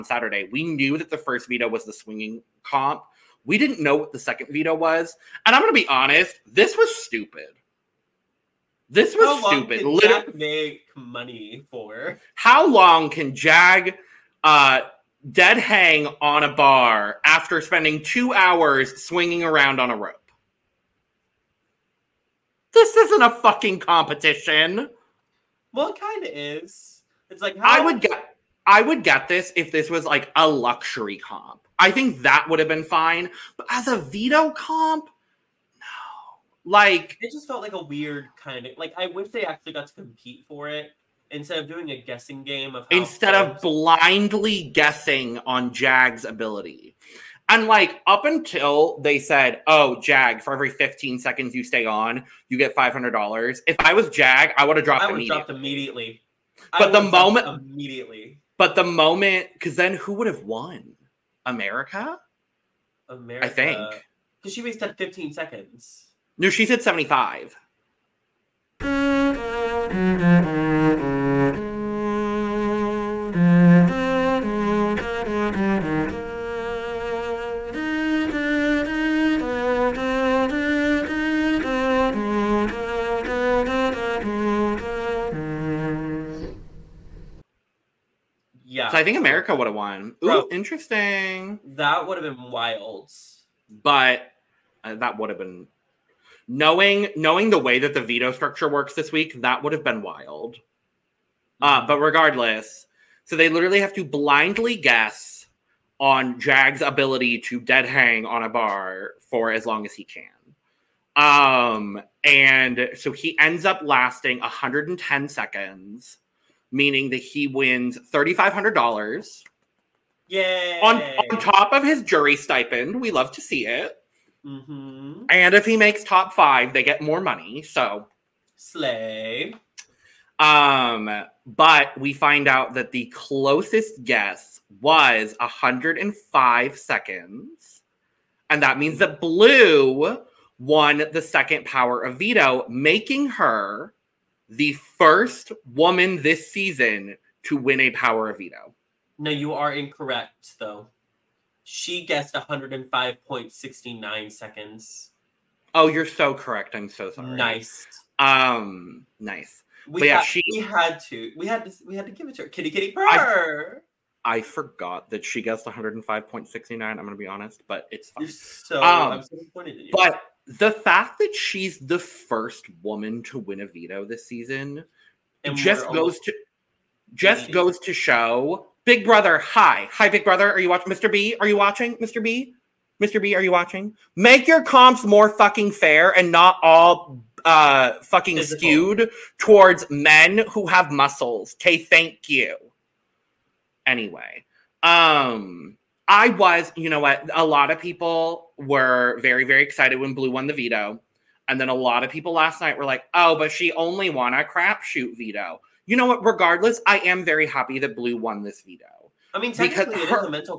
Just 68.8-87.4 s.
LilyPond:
\new Staff \with { instrumentName = "cello" } { \time 4/4 \tempo 4 = 109 cis'4 ais4 fis8 f8 dis4 | cis4 gis2.~ | gis16 f4 c'4 gis4 ais8 gis16~ | gis16 g8 dis8 ais2~ ais8.~ |
ais16 dis'4 d'4 dis'4 b8.~ | b16 c'4 d'4 dis'4 c'8.~ | c'16 gis4 ais4 b8. c'8 ais8 | gis4 ais4 dis2 | }